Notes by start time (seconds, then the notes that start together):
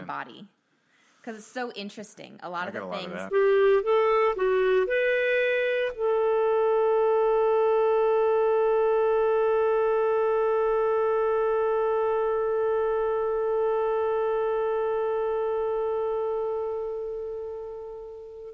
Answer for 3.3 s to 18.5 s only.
3.30 G4
3.83 A4
4.35 F#4
4.86 B4
5.94 A4